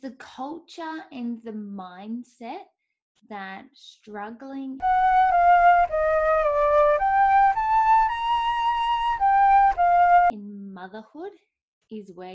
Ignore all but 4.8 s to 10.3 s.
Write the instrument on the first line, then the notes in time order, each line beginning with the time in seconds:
flute
4.80 F#5
5.31 F5
5.89 D#5
6.43 D5
6.98 G5
7.54 A5
8.08 A#5
9.18 G5
9.76 F5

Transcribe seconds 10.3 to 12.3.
in motherhood is where